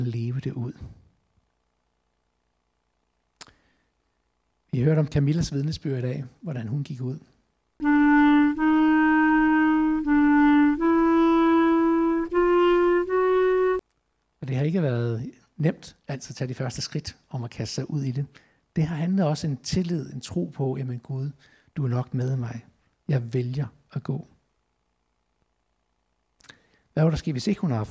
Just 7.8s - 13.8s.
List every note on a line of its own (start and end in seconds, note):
7.80 8.54 D4
8.54 10.02 D#4
10.02 10.77 D4
10.77 12.27 E4
12.31 13.05 F4
13.05 13.79 F#4